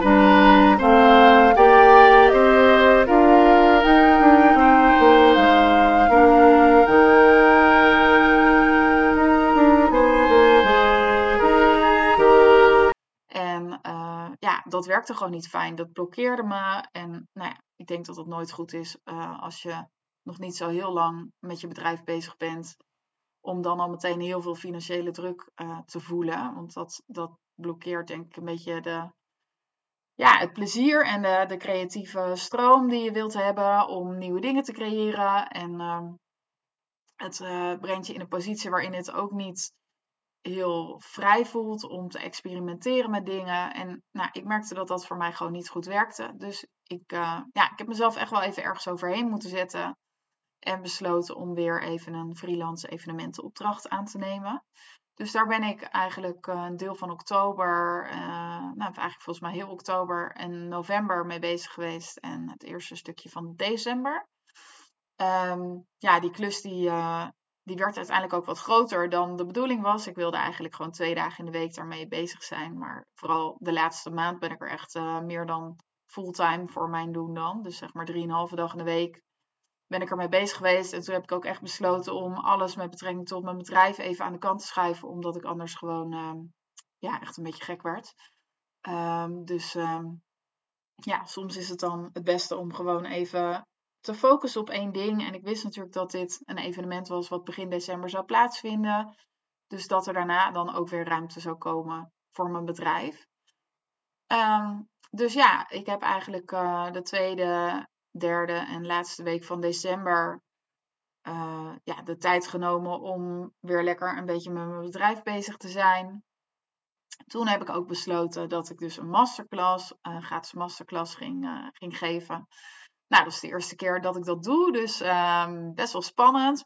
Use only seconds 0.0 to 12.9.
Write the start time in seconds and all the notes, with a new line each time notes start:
0.00 G3 D4 B4 A#5
0.77 A3 C4 C5 F5
1.55 A#3 G4 D5 G5
2.28 C4 C5 D#5
3.06 D4 F4 A#4 F5
3.81 D#4 G5
4.19 D4
4.54 C4 C5
4.99 A#3
5.34 G#3 F5
6.08 A#3 D4 A#4
6.86 D#3 D#4 G5
9.15 D#4 A#5
9.55 D4
9.89 B3 C5 G#5
10.28 A#3
10.63 G#3 G#4
11.38 D#4 A#4 A#5
11.81 G#4
12.16 D#3 G4 A#4